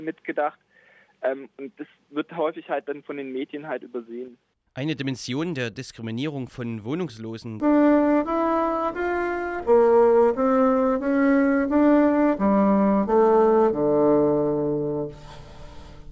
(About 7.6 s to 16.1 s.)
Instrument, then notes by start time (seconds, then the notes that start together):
bassoon
7.60 D4
8.24 E4
8.94 F4
9.65 A#3
10.35 C4
10.99 C#4
11.68 D4
12.38 G3
13.06 A3
13.71 D3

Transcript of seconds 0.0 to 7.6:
mitgedacht. Ähm, und das wird häufig halt dann von den Medien halt übersehen. Eine Dimension der Diskriminierung von Wohnungslosen,